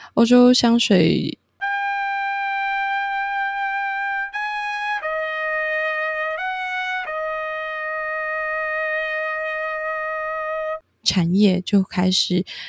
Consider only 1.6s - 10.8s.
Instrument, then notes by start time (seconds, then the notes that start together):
trumpet
1.60 G5
4.32 G#5
5.02 D#5
6.37 F#5
7.05 D#5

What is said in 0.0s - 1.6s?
欧洲香水